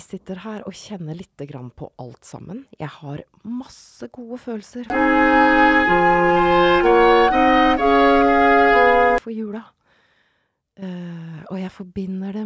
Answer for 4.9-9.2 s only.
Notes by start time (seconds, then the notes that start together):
4.90 C4 D#4 G#4 G#5
5.85 F3 F4
6.35 C5
6.81 A#3 C#5 F#5
7.29 C4 D#4 D#5
7.76 C#4 G#4 C#5 F5
8.26 G#4
8.72 B3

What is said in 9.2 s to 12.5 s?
for jula. Uh, og jeg forbinder det